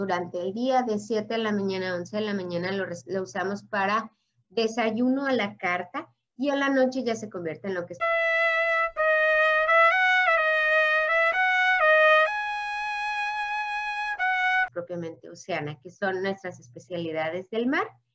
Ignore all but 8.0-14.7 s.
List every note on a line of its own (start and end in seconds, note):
8.00 8.92 E5
8.96 9.67 D#5
9.67 9.91 E5
9.91 10.26 F#5
10.26 10.37 E5
10.37 11.08 D#5
11.08 11.32 E5
11.32 11.80 F#5
11.80 12.26 D#5
12.26 14.16 G#5
14.18 14.66 F#5